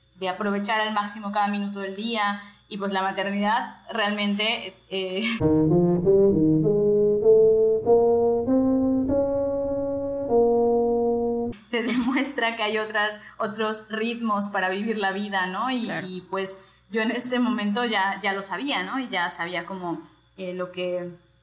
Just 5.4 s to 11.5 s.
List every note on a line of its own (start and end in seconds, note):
5.40 5.69 D#3
5.69 6.00 F3
6.04 6.32 G3
6.32 6.62 D#3
6.62 7.21 G#3
7.21 7.83 A3
7.85 8.46 A#3
8.46 9.07 C4
9.08 10.28 C#4
10.28 11.51 A#3